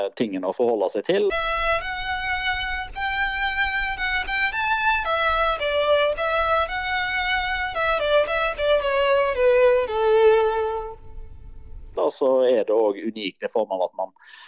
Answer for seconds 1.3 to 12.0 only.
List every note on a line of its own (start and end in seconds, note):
1.30 1.81 E5
1.81 2.88 F#5
2.95 3.97 G5
3.97 4.24 F#5
4.27 4.52 G5
4.52 5.05 A5
5.05 5.58 E5
5.59 6.13 D5
6.17 6.68 E5
6.68 7.74 F#5
7.74 7.99 E5
7.99 8.26 D5
8.27 8.53 E5
8.58 8.82 D5
8.82 9.35 C#5
9.35 9.86 B4
9.86 10.94 A4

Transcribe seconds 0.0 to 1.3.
tingene å forholde seg til.